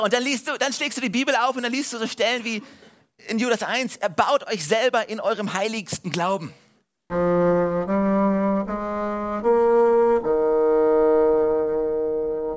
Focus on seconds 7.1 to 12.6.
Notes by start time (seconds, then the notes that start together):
7.10 F3
7.86 G3
8.67 G#3
9.42 A#3
10.23 D#3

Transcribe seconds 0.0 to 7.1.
Und dann liest du, dann schlägst du die Bibel auf und dann liest du so Stellen wie in Judas 1, erbaut euch selber in eurem heiligsten Glauben.